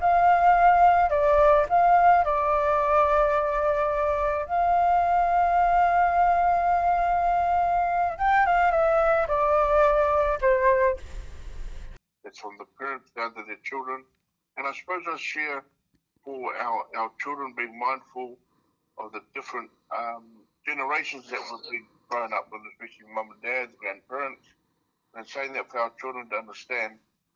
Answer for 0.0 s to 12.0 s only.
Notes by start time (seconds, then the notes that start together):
0.00 F5
1.10 D5
1.69 F5
2.24 D5
4.46 F5
8.18 G5
8.46 F5
8.71 E5
9.27 D5
10.41 C5